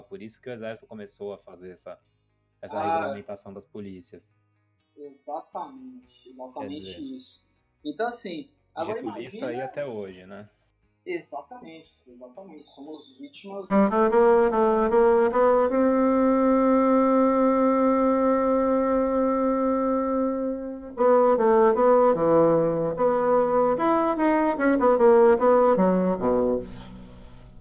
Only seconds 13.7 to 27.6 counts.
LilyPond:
\new Staff \with { instrumentName = "bassoon" } { \time 4/4 \tempo 4 = 149 g8 a8 ais4 a4 ais4 | b4 c'2.~ | c'1~ | c'1~ |
c'2 b4 a4 | b4 e2 b4~ | b4 e'4 dis'4 cis'8 b8 | ais4 b4 fis4 b,4 | }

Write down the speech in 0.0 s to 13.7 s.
Por isso que o Exército começou a fazer essa, essa ah, regulamentação das polícias. Exatamente, exatamente dizer, isso. Então, assim. Agora imagina... aí até hoje, né? Exatamente, exatamente. Somos vítimas